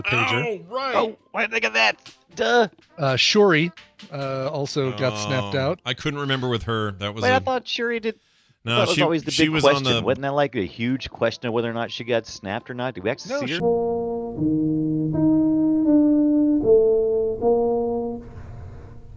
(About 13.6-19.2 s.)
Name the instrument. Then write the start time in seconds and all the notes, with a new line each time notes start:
tuba
13.60 A#3
14.37 D#3
15.13 D#4
15.84 D4
16.63 A3
17.40 A#3